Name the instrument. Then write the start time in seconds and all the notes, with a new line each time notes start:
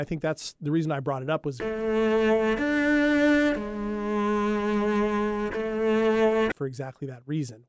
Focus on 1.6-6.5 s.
cello
1.60 A3
2.57 D4
3.55 G#3
5.52 A3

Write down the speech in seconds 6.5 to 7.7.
for exactly that reason